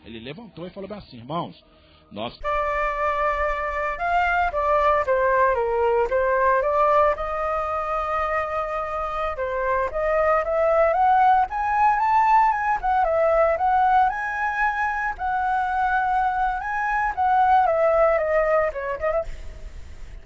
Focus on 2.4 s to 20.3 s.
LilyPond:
\new Staff \with { instrumentName = "flute" } { \time 4/4 \tempo 4 = 114 d''2. f''4 | d''4 c''4 ais'4 c''4 | d''4 dis''2.~ | dis''4~ dis''16 c''4 dis''4 e''8.~ |
e''16 fis''4 gis''4 a''4 gis''8 fis''16~ | fis''16 e''4 fis''4 gis''4.~ gis''16~ | gis''16 fis''2~ fis''8. gis''4 | fis''4 e''4 dis''4 cis''8 dis''16 e''16 | }